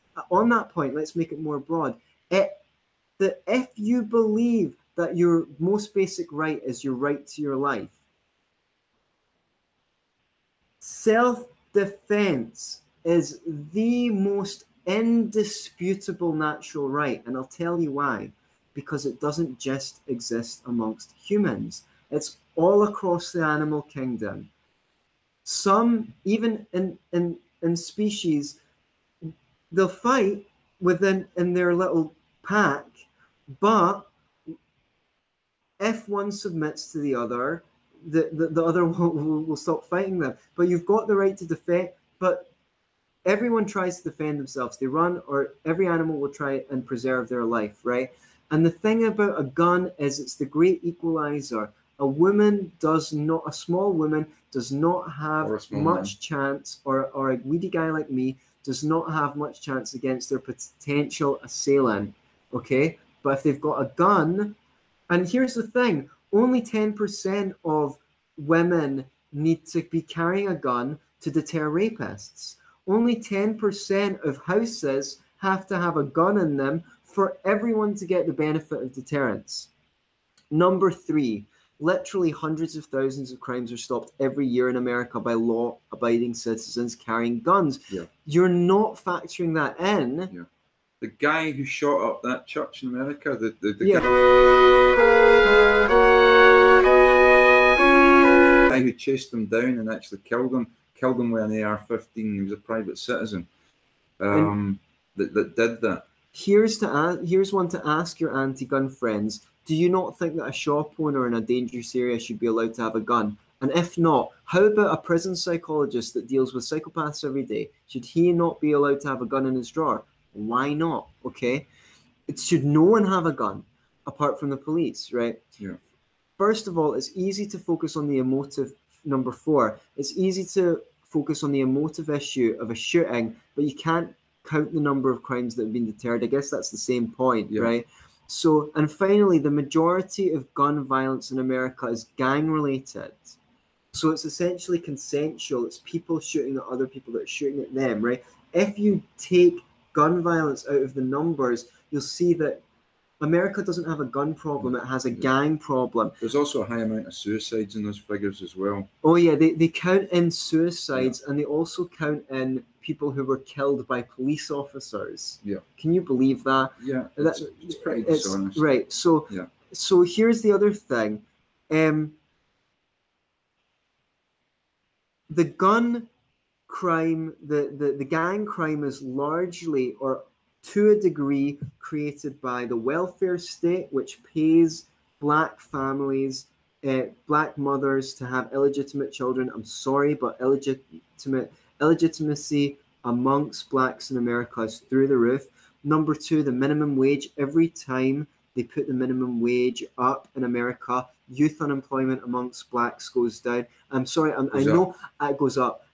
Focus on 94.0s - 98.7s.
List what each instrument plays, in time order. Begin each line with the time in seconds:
94.00 bassoon B3, viola F#4, trumpet B4, oboe D#5
94.94 bassoon A#3, viola G#4, oboe F5
95.44 bassoon G#3
95.88 bassoon A#3, viola F#4, trumpet C#5, oboe F#5
96.82 bassoon B3, trumpet D#5, oboe G#5
97.76 bassoon C#4, viola F4, trumpet C#5
98.23 trumpet B4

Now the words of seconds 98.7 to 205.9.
guy who chased them down and actually killed them, killed them with an AR-15. He was a private citizen um, that, that did that. Here's to here's one to ask your anti-gun friends. Do you not think that a shop owner in a dangerous area should be allowed to have a gun? And if not, how about a prison psychologist that deals with psychopaths every day? Should he not be allowed to have a gun in his drawer? Why not? Okay. It should no one have a gun apart from the police, right? Yeah. First of all, it's easy to focus on the emotive number four. It's easy to focus on the emotive issue of a shooting, but you can't count the number of crimes that have been deterred. I guess that's the same point, Yeah. right? So, and finally, the majority of gun violence in America is gang related. So it's essentially consensual. It's people shooting at other people that are shooting at them, right? If you take gun violence out of the numbers, you'll see that America doesn't have a gun problem, it has a Yeah. gang problem. There's also a high amount of suicides in those figures as well. Oh yeah, they, they count in suicides and they also count in people who were killed by police officers. Yeah. Can you believe that? Yeah, That- it's, it's pretty It's- dishonest. right. So Yeah. so here's the other thing. Um the gun crime, the, the, the gang crime is largely or to a degree created by the welfare state, which pays black families, uh, black mothers to have illegitimate children. I'm sorry, but illegitimate illegitimacy amongst blacks in America is through the roof. Number two, the minimum wage. Every time they put the minimum wage up in America, youth unemployment amongst blacks goes down. I'm sorry, I'm, I know it goes up.